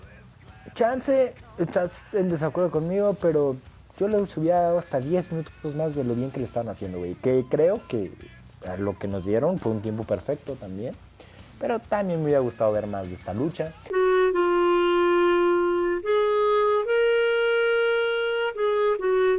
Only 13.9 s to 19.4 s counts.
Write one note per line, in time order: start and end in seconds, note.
13.90 14.32 F#4
14.32 16.01 F4
16.02 16.85 G#4
16.85 18.54 A#4
18.54 18.97 G#4
18.99 19.39 F#4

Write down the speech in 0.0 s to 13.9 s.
Chance, estás en desacuerdo conmigo, pero yo le subía hasta 10 minutos más de lo bien que le estaban haciendo, güey. Que creo que lo que nos dieron fue un tiempo perfecto también. Pero también me hubiera gustado ver más de esta lucha.